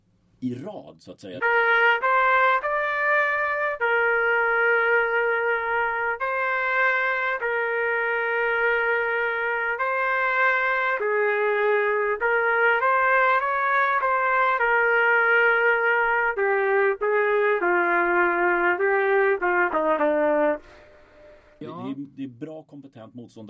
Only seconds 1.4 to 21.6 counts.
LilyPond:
\new Staff \with { instrumentName = "trumpet" } { \time 4/4 \tempo 4 = 100 ais'4 c''4 d''2 | ais'1 | c''2 ais'2~ | ais'2 c''2 |
gis'2 ais'4 c''4 | cis''4 c''4 ais'2~ | ais'4 g'4 gis'4 f'4~ | f'4 g'4 f'8 dis'8 d'4 | }